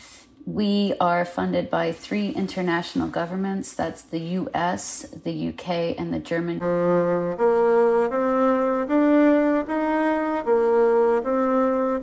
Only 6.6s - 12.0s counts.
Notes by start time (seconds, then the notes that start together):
6.60 F3
7.37 A#3
8.10 C4
8.87 D4
9.67 D#4
10.45 A#3
11.23 C4